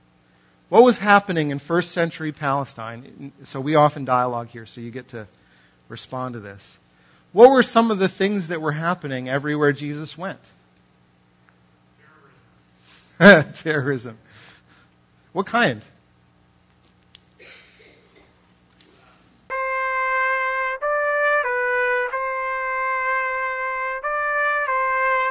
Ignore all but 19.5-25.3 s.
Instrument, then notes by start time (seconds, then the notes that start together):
trumpet
19.50 C5
20.81 D5
21.44 B4
22.12 C5
24.02 D5
24.67 C5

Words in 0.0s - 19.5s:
What was happening in first century Palestine? So we often dialogue here, so you get to respond to this. What were some of the things that were happening everywhere Jesus went? Terrorism. Terrorism. What kind?